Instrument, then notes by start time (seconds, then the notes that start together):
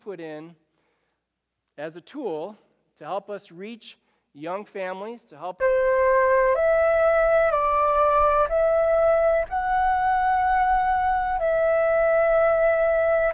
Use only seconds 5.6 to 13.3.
flute
5.60 C5
6.55 E5
7.50 D5
8.49 E5
9.48 F#5
11.39 E5